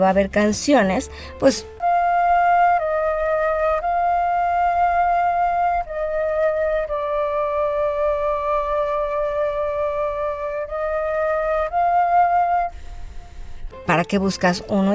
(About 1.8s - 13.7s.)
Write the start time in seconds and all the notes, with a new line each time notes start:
1.80 F5
2.79 D#5
3.81 F5
5.85 D#5
6.88 D5
10.67 D#5
11.69 F5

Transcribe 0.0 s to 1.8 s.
va a haber canciones, pues